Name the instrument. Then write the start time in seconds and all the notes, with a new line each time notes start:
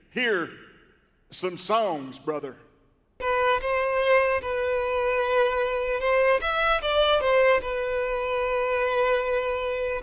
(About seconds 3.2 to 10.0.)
violin
3.20 B4
3.61 C5
4.41 B4
6.00 C5
6.41 E5
6.81 D5
7.20 C5
7.61 B4